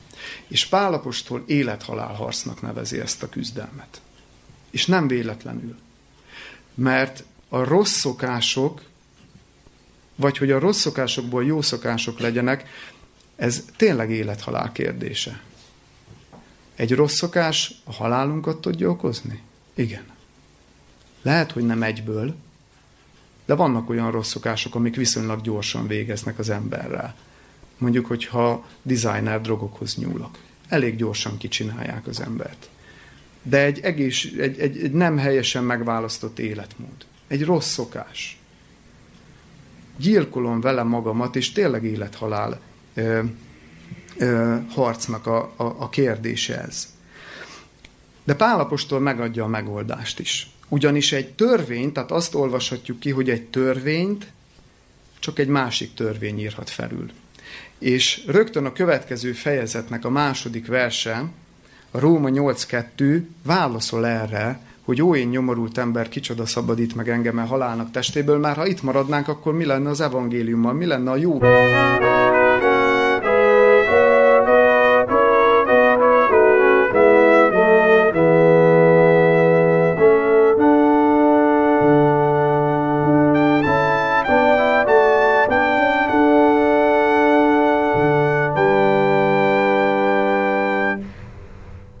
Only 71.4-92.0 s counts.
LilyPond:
<<
  \new Staff \with { instrumentName = "trumpet" } { \time 4/4 \tempo 4 = 98 dis''4 cis''8 b'8 fis''4 e''4~ | e''4 dis''4 cis''4 dis''8 cis''8 | b'4 e''4 dis''4 e''4~ | e''2. fis''4~ |
fis''2.~ fis''8 g''8 | a''4 g''4 a''4 g''4 | fis''1 | g''1 | }
  \new Staff \with { instrumentName = "horn" } { \time 4/4 fis'2. b'4 | cis''4 b'4 ais'4 b'4 | fis'4 e'4 a'4 gis'4~ | gis'2 a'2~ |
a'1~ | a'4 d''2. | a'1 | b'1 | }
  \new Staff \with { instrumentName = "trombone" } { \time 4/4 b8 cis'8 dis'4 cis'4 gis'4 | fis'2 e'4 fis'8 e'8 | dis'8 cis'8 b4 a4 b4~ | b2 cis'4 d'4~ |
d'1 | e'4 d'8 e'8 fis'4 d'4~ | d'1~ | d'1 | }
  \new Staff \with { instrumentName = "tuba" } { \time 4/4 b,4 b4 ais4 gis4 | ais4 b4 cis'4 b4 | a4 gis4 fis4 e4~ | e2 a4 d'4~ |
d'4 d2 d'4 | cis'4 b4 a4 b8 cis'8 | d'2. d4 | g1 | }
>>